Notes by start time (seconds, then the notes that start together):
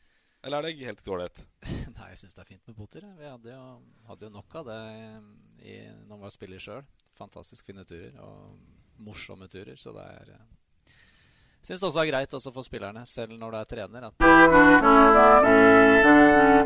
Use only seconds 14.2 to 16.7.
14.20 E3 E4 G4 B4
14.50 D4 F#4
14.79 A3 C#4 E4 C#5
15.13 B3 D5
15.41 A2 C#4 A4 E5
16.02 D3 D4 F#5
16.34 C#4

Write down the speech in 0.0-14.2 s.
Eller er det helt ålreit? Nei, jeg syns det er fint med botur. Vi hadde jo, hadde jo nok av det i, når man var spiller sjøl. Fantastisk fine turer og morsomme turer. Så det er eh, syns det også er greit også for spillerne, selv når du er trener, at